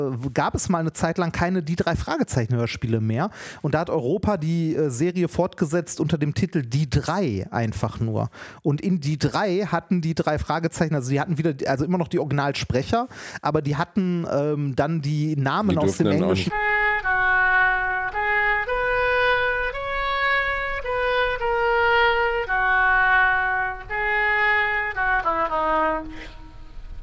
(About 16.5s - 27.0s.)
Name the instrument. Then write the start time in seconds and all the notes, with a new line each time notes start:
oboe
16.50 G#4
17.03 F#4
18.13 G#4
18.67 B4
19.73 C#5
20.84 B4
21.39 A#4
22.47 F#4
23.89 G#4
24.95 F#4
25.23 E4
25.48 D#4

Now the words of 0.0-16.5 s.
gab es mal eine Zeit lang keine Die drei Fragezeichen-Hörspiele mehr. Und da hat Europa die Serie fortgesetzt unter dem Titel Die drei einfach nur. Und in Die drei hatten die drei Fragezeichen, also die hatten wieder, also immer noch die Originalsprecher, aber die hatten ähm, dann die Namen Die aus durften dem dann auch Englischen.